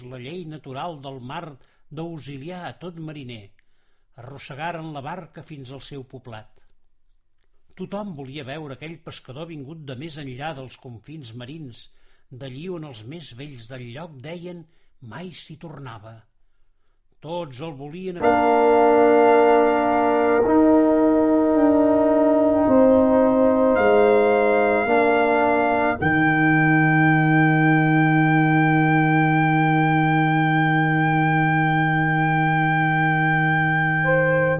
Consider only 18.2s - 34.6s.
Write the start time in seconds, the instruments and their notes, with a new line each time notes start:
18.20 tuba A#3, trombone D4, horn A#4, trumpet F5
20.42 tuba D#4, trombone D#4, trumpet G5
21.54 tuba D4
22.67 tuba C4, horn C5
23.75 tuba G#3, trumpet F5
24.85 tuba A#3, trombone D4, horn A#4
25.97 tuba D#3, trombone D#4, trumpet G5
34.04 horn C5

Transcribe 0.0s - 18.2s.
la llei natural del mar d'auxiliar a tot mariner, arrossegaren la barca fins al seu poblat. Tothom volia veure aquell pescador vingut de més enllà dels confins marins d'allí on els més vells del lloc deien mai s'hi tornava. Tots el volien